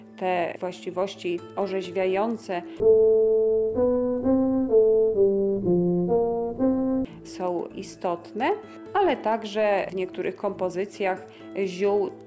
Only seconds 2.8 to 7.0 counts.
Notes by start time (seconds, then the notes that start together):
2.80 A3
3.75 B3
4.23 C4
4.69 A3
5.14 G3
5.64 F3
6.08 A#3
6.59 C4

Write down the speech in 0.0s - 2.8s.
te właściwości orzeźwiające